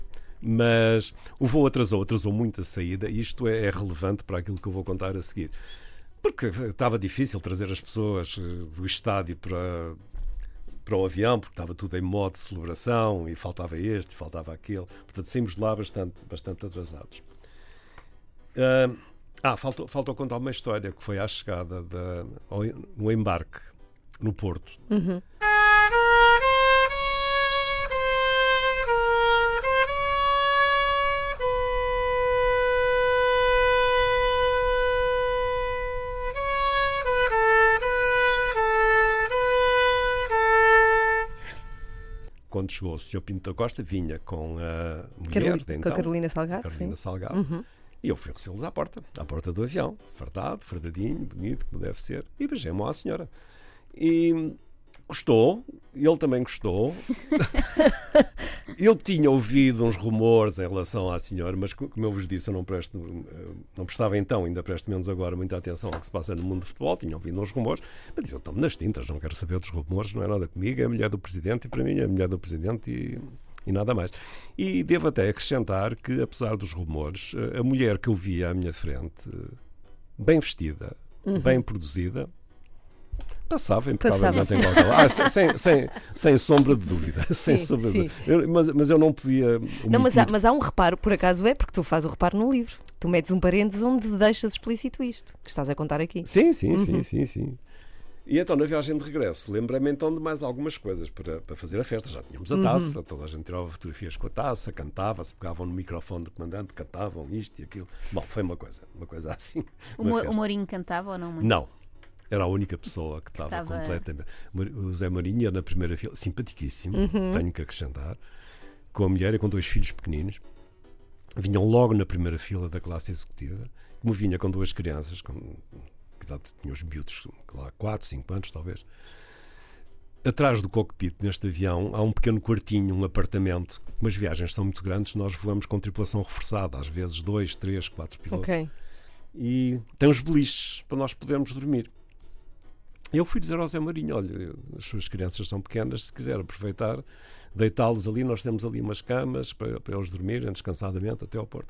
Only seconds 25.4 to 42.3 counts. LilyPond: \new Staff \with { instrumentName = "oboe" } { \time 4/4 \tempo 4 = 121 gis'4 ais'4 c''4 cis''4~ | cis''4 c''2 ais'4~ | ais'8 c''8 cis''2. | b'1~ |
b'1~ | b'2 cis''4. b'8 | a'4 b'4. a'4. | b'2 a'2 | }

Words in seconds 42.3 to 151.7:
Quando chegou o Sr. Pinto da Costa, vinha com a mulher Caroli, então, com a Carolina Salgado. Carolina sim. Salgado. Uhum. E eu fui recebê-los à porta, à porta do avião, fardado, fardadinho, bonito, como deve ser, e beijei-me à senhora. E gostou, ele também gostou. eu tinha ouvido uns rumores em relação à senhora, mas como eu vos disse, eu não presto, não prestava então, ainda presto menos agora, muita atenção ao que se passa no mundo do futebol. Tinha ouvido uns rumores, mas disse, eu estou nas tintas, não quero saber dos rumores, não é nada comigo, é a mulher do presidente, e para mim é a mulher do presidente e e nada mais. E devo até acrescentar que, apesar dos rumores, a mulher que eu via à minha frente, bem vestida, uhum. bem produzida, Passava impecavelmente em qualquer ah, sem, sem, sem sombra de dúvida. Sem sim, sombra sim. De dúvida. mas, mas eu não podia. Não, mas há, mas há um reparo, por acaso é, porque tu fazes o reparo no livro. Tu metes um parênteses onde deixas explícito isto que estás a contar aqui. Sim, sim, uhum. sim, sim, sim. E então, na viagem de regresso, lembrei-me então de mais algumas coisas para, para fazer a festa. Já tínhamos a uhum. taça, uhum. toda a gente tirava fotografias com a taça, cantava, se pegavam no microfone do comandante, cantavam isto e aquilo. Bom, foi uma coisa, uma coisa assim. O, o Mourinho cantava ou não? Muito? Não. Era a única pessoa que estava, estava... completamente. O Zé Mourinho era na primeira fila, simpaticíssimo, uhum. tenho que acrescentar, com a mulher e com dois filhos pequeninos. Vinham logo na primeira fila da classe executiva, como vinha com duas crianças, com idade, tinha os miúdos lá 4, 5 anos talvez. Atrás do cockpit neste avião há um pequeno quartinho, um apartamento. Como as viagens são muito grandes, nós voamos com tripulação reforçada, às vezes dois, três, quatro pilotos. Okay. E tem uns beliches para nós podermos dormir. Eu fui dizer ao Zé Marinho: olha, as suas crianças são pequenas, se quiser aproveitar, deitá-los ali, nós temos ali umas camas para, para eles dormirem descansadamente até ao porto.